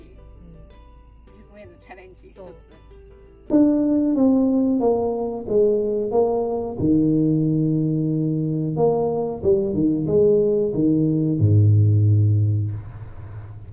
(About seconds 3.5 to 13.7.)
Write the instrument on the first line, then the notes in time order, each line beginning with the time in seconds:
tuba
3.50 D4
4.15 C4
4.79 A#3
5.48 G#3
6.11 A#3
6.78 D#3
8.76 A#3
9.43 G3
9.73 D#3
10.06 G#3
10.73 D#3
11.39 G#2